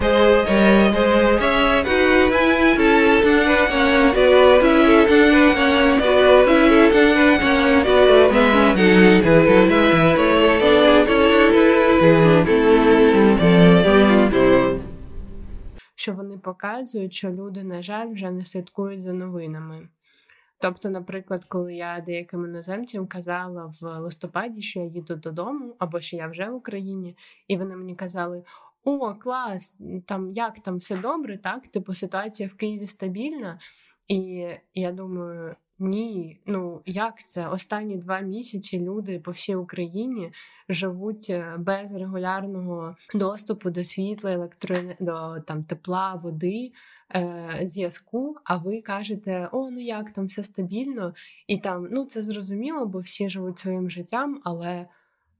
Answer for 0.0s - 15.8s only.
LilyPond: <<
  \new Staff \with { instrumentName = "violin" } { \time 4/4 \tempo 4 = 130 dis''2. e''4 | fis''4 gis''4 a''4 fis''4~ | fis''4 d''4 e''4 fis''4~ | fis''4 d''4 e''4 fis''4~ |
fis''4 d''4 e''4 fis''4 | b'4 e''4 cis''4 d''4 | cis''4 b'2 a'4~ | a'4 d''2 c''4 | }
  \new Staff \with { instrumentName = "violin" } { \time 4/4 c''4 cis''4 c''4 cis''4 | b'2 a'4. b'8 | cis''4 b'4. a'4 b'8 | cis''4 b'4. a'4 b'8 |
cis''4 b'2 a'4 | gis'8 a'8 b'4. a'4 gis'8 | a'2 gis'4 e'4~ | e'4 a'4 g'8 f'8 e'4 | }
  \new Staff \with { instrumentName = "viola" } { \time 4/4 gis'4 ais'4 gis'2 | fis'4 e'2 d'4 | cis'4 fis'4 e'4 d'4 | cis'4 fis'4 e'4 d'4 |
cis'4 fis'4 b8 cis'8 dis'4 | e'2. d'4 | e'2~ e'8 d'8 c'4~ | c'2 b4 g4 | }
  \new Staff \with { instrumentName = "cello" } { \time 4/4 gis4 g4 gis4 cis'4 | dis'4 e'4 cis'4 d'4 | ais4 b4 cis'4 d'4 | ais4 b4 cis'4 d'4 |
ais4 b8 a8 gis4 fis4 | e8 fis8 gis8 e8 a4 b4 | cis'8 d'8 e'4 e4 a4~ | a8 g8 f4 g4 c4 | }
>>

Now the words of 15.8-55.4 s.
що вони показують, що люди, на жаль, вже не слідкують за новинами. Тобто, наприклад, коли я деяким іноземцям казала в листопаді, що я їду додому, або що я вже в Україні, і вони мені казали: о, клас, там як там все добре, так? Типу ситуація в Києві стабільна. І я думаю, ні, ну як це? Останні два місяці люди по всій Україні живуть е, без регулярного доступу до світла, електро... до там тепла, води, е, зв'язку. А ви кажете, о, ну як там все стабільно, і там ну це зрозуміло, бо всі живуть своїм життям, але.